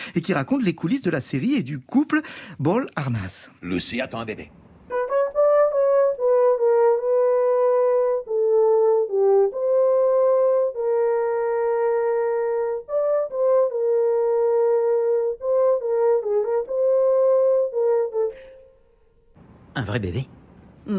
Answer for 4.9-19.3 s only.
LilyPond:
\new Staff \with { instrumentName = "horn" } { \time 4/4 \tempo 4 = 143 b'8 cis''8 d''4 cis''4 b'4 | ais'4 b'2. | a'2 g'4 c''4~ | c''2 ais'2~ |
ais'2. d''4 | c''4 ais'2.~ | ais'4 c''4 ais'4 gis'8 ais'8 | c''2~ c''8 ais'4 a'8 | }